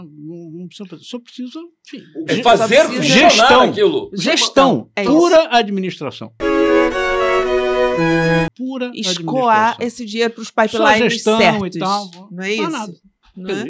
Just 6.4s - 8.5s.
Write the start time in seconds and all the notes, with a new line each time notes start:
6.40 C#4 E4 G#4 C#5
6.66 B3
6.90 A#3 F#4 C#5 F#5
7.19 E5
7.42 B3 B4 D#5
7.96 E3 E4 G#5
8.24 D#4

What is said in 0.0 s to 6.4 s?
Não, não, precisa fazer. Só precisa enfim, é fazer gestão, aquilo. Gestão, é pura administração.